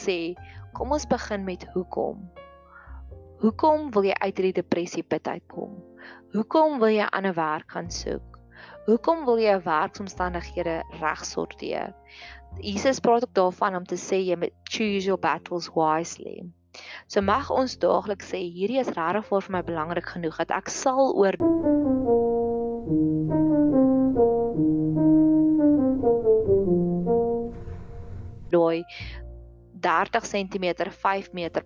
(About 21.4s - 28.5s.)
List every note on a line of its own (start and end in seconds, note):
21.40 21.61 E4
21.63 21.83 D4
21.84 22.04 C4
22.04 22.86 A#3
22.86 23.28 D#3
23.30 23.49 D#4
23.49 23.70 D4
23.72 24.14 C4
24.15 24.54 A#3
24.54 24.95 D#3
24.95 25.58 D#4
25.58 25.77 D4
25.77 25.98 C4
26.02 26.22 A#3
26.22 26.43 A3
26.46 26.65 G3
26.65 27.06 F3
27.06 27.48 A#3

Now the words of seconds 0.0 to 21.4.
sê, kom ons begin met hoekom. Hoekom wil jy uit hierdie depressie put uitkom? Hoekom wil jy ander werk gaan soek? Hoekom wil jy jou werksomstandighede regsorteer? Jesus praat ook daarvan om te sê jy moet choose your battles wisely. So mag ons daagliks sê hierdie is regtig vir my belangrik genoeg dat ek sal oor